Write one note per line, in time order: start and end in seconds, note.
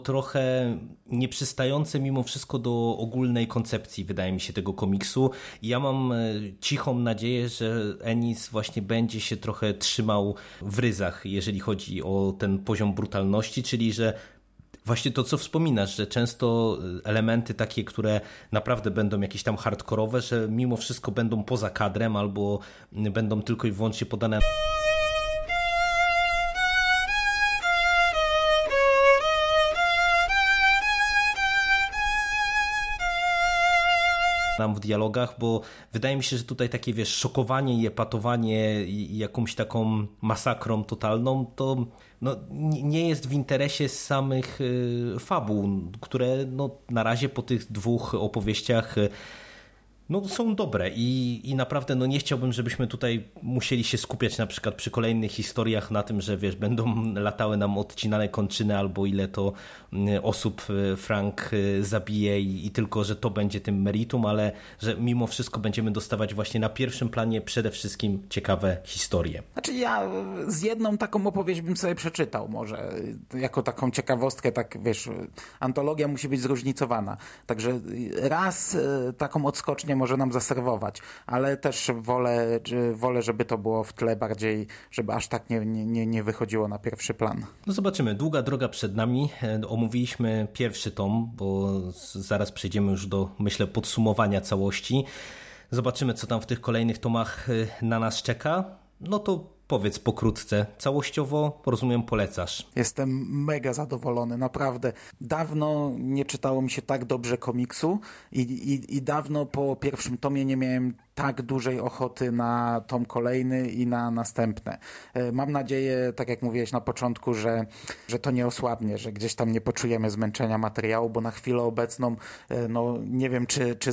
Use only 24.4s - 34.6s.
24.40 25.46 D#5
25.48 26.54 F5
26.54 27.07 F#5
27.07 27.60 G#5
27.61 28.13 F5
28.13 28.67 D#5
28.70 29.20 C#5
29.20 29.74 D#5
29.74 30.28 F5
30.28 30.81 G5
30.81 31.34 G#5
31.35 31.89 G5
31.92 32.99 G#5
32.99 34.58 F5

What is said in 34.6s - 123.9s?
nam w dialogach, bo wydaje mi się, że tutaj takie, wiesz, szokowanie i epatowanie i jakąś taką masakrą totalną, to no, nie jest w interesie samych y, fabuł, które no, na razie po tych dwóch opowieściach no, są dobre i, i naprawdę no, nie chciałbym, żebyśmy tutaj musieli się skupiać na przykład przy kolejnych historiach na tym, że wiesz, będą latały nam odcinane kończyny albo ile to mm, osób e, Frank e, zabije i, i tylko, że to będzie tym meritum, ale że mimo wszystko będziemy dostawać właśnie na pierwszym planie przede wszystkim ciekawe historie. Znaczy ja z jedną taką opowieść bym sobie przeczytał może, jako taką ciekawostkę, tak wiesz, antologia musi być zróżnicowana. Także raz taką odskocznią może nam zaserwować, ale też wolę, wolę żeby to było w tle bardziej, żeby aż tak nie, nie, nie wychodziło na pierwszy plan. No zobaczymy, długa droga przed nami. Omówiliśmy pierwszy tom, bo zaraz przejdziemy już do, myślę, podsumowania całości. Zobaczymy, co tam w tych kolejnych tomach e, na nas czeka. No to Powiedz pokrótce, całościowo rozumiem polecasz. Jestem mega zadowolony, naprawdę. Dawno nie czytało mi się tak dobrze komiksu i, i, i dawno po pierwszym tomie nie miałem tak dużej ochoty na tom kolejny i na następne. E, mam nadzieję, tak jak mówiłeś na początku, że, że to nie osłabnie, że gdzieś tam nie poczujemy zmęczenia materiału, bo na chwilę obecną e, no, nie wiem, czy, czy